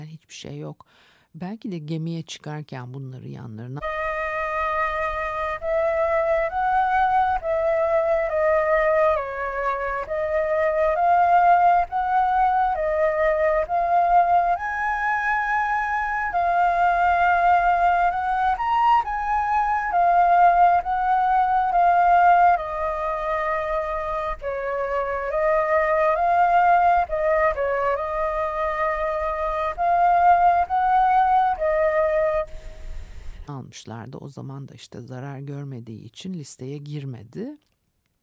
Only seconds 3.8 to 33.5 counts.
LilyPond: \new Staff \with { instrumentName = "flute" } { \time 4/4 \tempo 4 = 67 dis''2 e''4 fis''4 | e''4 dis''4 cis''4 dis''4 | f''4 fis''4 dis''4 f''4 | gis''2 f''2 |
fis''8 ais''8 gis''4 f''4 fis''4 | f''4 dis''2 cis''4 | dis''4 f''4 dis''8 cis''8 dis''4~ | dis''4 f''4 fis''4 dis''4 | }